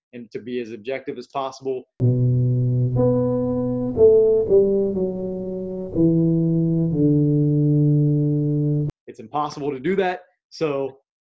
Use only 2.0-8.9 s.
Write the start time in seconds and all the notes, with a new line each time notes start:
2.00 B2
2.95 B3
3.96 A3
4.48 G3
4.93 F#3
5.95 E3
6.91 D3